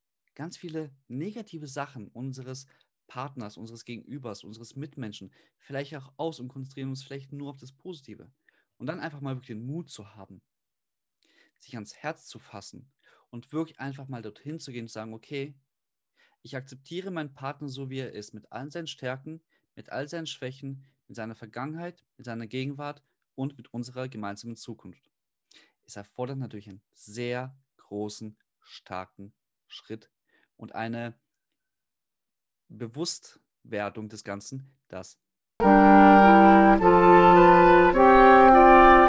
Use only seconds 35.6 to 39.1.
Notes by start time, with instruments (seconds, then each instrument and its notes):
35.60 bassoon G3, clarinet D4, oboe A#4, flute G5
36.22 clarinet E4
36.78 bassoon F3, clarinet F4, oboe A4, flute A5
37.35 oboe B4
37.92 bassoon C4, clarinet G4, oboe C#5, flute G5
38.51 clarinet F4, oboe D5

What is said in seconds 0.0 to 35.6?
ganz viele negative Sachen unseres Partners, unseres Gegenübers, unseres Mitmenschen vielleicht auch aus und konzentrieren uns vielleicht nur auf das Positive. Und dann einfach mal wirklich den Mut zu haben, sich ans Herz zu fassen und wirklich einfach mal dorthin zu gehen und sagen, okay, ich akzeptiere meinen Partner so, wie er ist, mit all seinen Stärken, mit all seinen Schwächen, mit seiner Vergangenheit, mit seiner Gegenwart und mit unserer gemeinsamen Zukunft. Es erfordert natürlich einen sehr großen, starken Schritt und eine Bewusstwerdung des Ganzen, dass